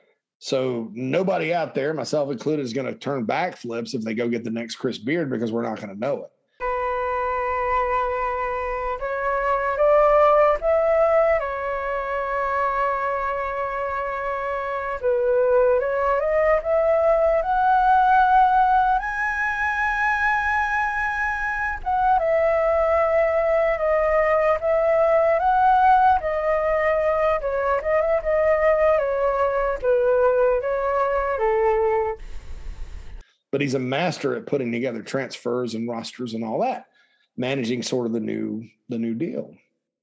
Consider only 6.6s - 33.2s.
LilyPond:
\new Staff \with { instrumentName = "flute" } { \time 4/4 \tempo 4 = 75 b'2. cis''4 | d''4 e''4 cis''2~ | cis''2~ cis''8 b'4 cis''8 | dis''8 e''4 fis''2 gis''8~ |
gis''2. fis''8 e''8~ | e''4. dis''4 e''4 fis''8~ | fis''8 dis''4. cis''8 dis''16 e''16 dis''4 | cis''4 b'4 cis''4 a'4 | }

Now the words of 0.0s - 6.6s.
So nobody out there, myself included, is going to turn back flips if they go get the next Chris Beard because we're not going to know it.